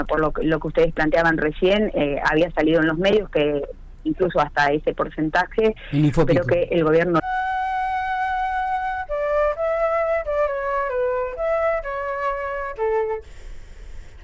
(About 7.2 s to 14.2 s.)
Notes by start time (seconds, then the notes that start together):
7.20 F#5
9.08 D5
9.56 E5
10.25 D5
10.47 C#5
10.89 B4
11.36 E5
11.83 C#5
12.77 A4